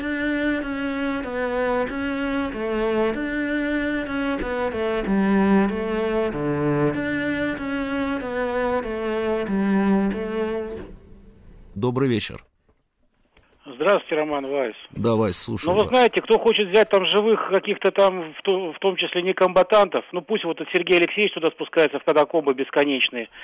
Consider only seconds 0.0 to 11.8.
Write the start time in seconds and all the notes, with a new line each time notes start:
0.00 D4
0.62 C#4
1.23 B3
1.89 C#4
2.53 A3
3.14 D4
4.07 C#4
4.41 B3
4.72 A3
5.06 G3
5.69 A3
6.33 D3
6.94 D4
7.57 C#4
8.20 B3
8.83 A3
9.47 G3
10.12 A3